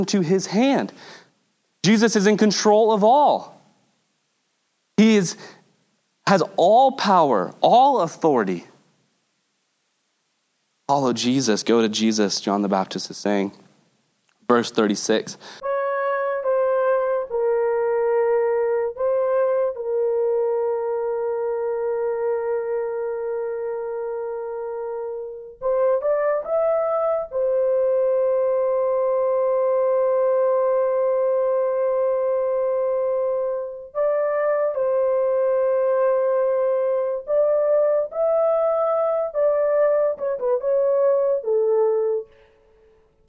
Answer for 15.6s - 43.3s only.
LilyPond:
\new Staff \with { instrumentName = "horn" } { \time 4/4 \tempo 4 = 72 cis''4 c''4 ais'2 | c''4 ais'2.~ | ais'1 | c''8 d''8 e''4 c''2~ |
c''1~ | c''2 d''4 c''4~ | c''2 d''4 e''4~ | e''8 d''4 cis''16 b'16 cis''4 a'4 | }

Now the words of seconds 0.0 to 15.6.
into his hand. Jesus is in control of all. He is, has all power, all authority. Follow Jesus, go to Jesus, John the Baptist is saying. Verse 36